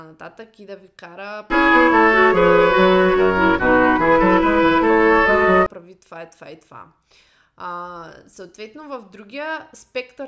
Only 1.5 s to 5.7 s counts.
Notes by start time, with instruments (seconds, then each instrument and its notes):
1.50 bassoon C#4, clarinet E4, oboe G#4, flute C#5
1.71 bassoon B3
1.91 bassoon A3, oboe A4
2.12 clarinet F#4
2.32 bassoon F3, clarinet G#4, oboe B4
2.70 clarinet F#4
2.76 bassoon F#3
3.15 bassoon F#2, oboe A#4
3.37 clarinet E4
3.59 bassoon B2, clarinet D#4, oboe F#4, flute B4
3.98 bassoon E3, clarinet E4, oboe G#4
4.19 bassoon F#3, oboe A4
4.41 bassoon G#3, oboe B4
4.62 bassoon E3
4.80 bassoon A3, oboe A4
4.87 flute C#5
5.25 bassoon G#3, clarinet F#4, flute D#5
5.46 bassoon F#3